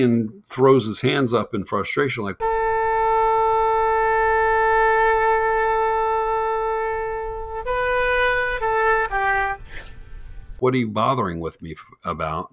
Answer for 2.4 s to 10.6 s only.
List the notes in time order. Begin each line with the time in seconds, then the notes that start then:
2.40 A4
7.65 B4
8.60 A4
9.10 G4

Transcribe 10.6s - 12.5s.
"What are you bothering with me about?"